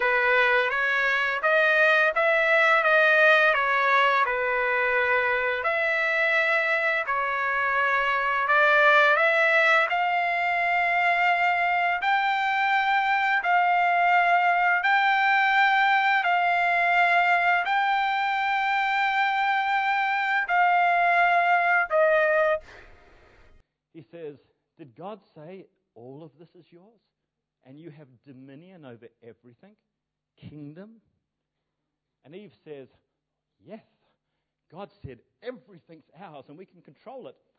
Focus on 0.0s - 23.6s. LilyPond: \new Staff \with { instrumentName = "trumpet" } { \time 4/4 \tempo 4 = 85 b'4 cis''4 dis''4 e''4 | dis''4 cis''4 b'2 | e''2 cis''2 | d''4 e''4 f''2~ |
f''4 g''2 f''4~ | f''4 g''2 f''4~ | f''4 g''2.~ | g''4 f''2 dis''4 | }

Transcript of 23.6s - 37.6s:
he says, Did God say all of this is yours? And you have dominion over everything? Kingdom? And Eve says, Yes. God said everything's ours and we can control it,